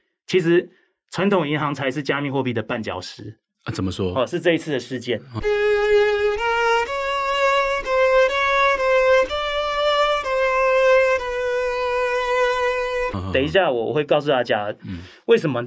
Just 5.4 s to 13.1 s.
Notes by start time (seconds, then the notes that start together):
5.42 G#4
6.37 A#4
6.86 C#5
7.85 C5
8.28 C#5
8.77 C5
9.29 D5
10.23 C5
11.18 B4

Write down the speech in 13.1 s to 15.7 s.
等一下我我会告诉大家，嗯，为什么？